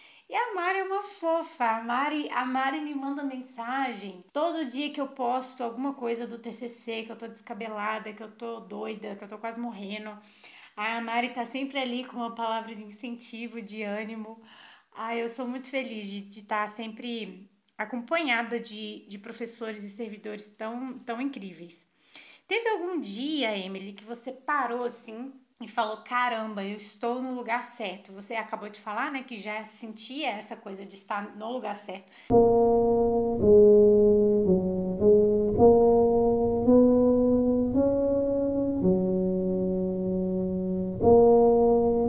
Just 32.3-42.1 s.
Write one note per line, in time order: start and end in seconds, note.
32.30 33.39 A#3
33.41 34.45 G#3
34.45 34.99 F#3
34.99 35.54 G#3
35.58 36.65 A#3
36.65 37.73 B3
37.73 38.82 C#4
38.82 41.00 F#3
41.02 42.08 A#3